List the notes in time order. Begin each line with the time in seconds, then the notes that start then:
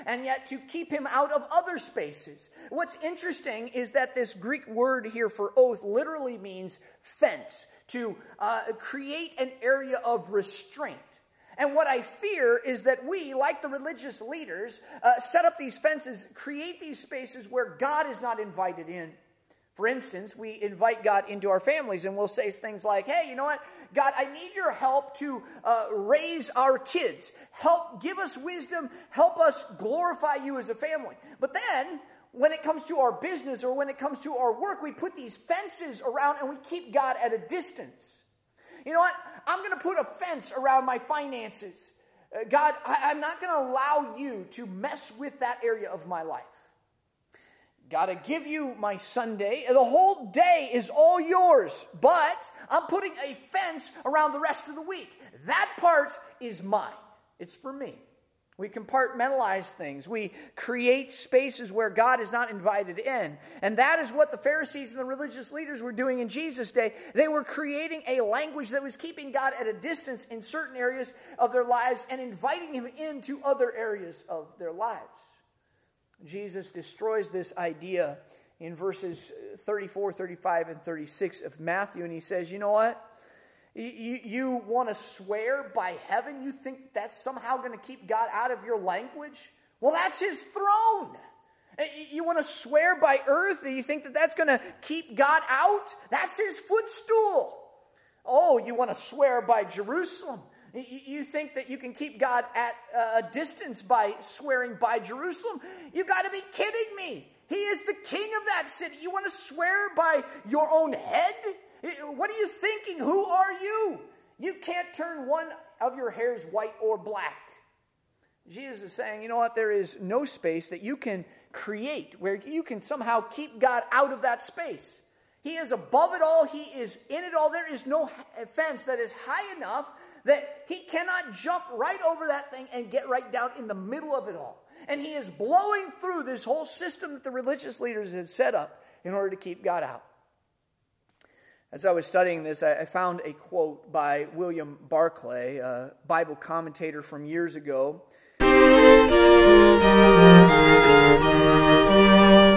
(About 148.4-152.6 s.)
148.40 C4 D#4 G4 C5
148.75 A4
149.07 A#3 F4 A#4 D5
149.45 G#3
149.80 G3 G4 D#5
150.14 F3
150.47 D#3 G#4 F5
150.86 D3
151.19 D#3 G4 D#5
151.86 G3 D5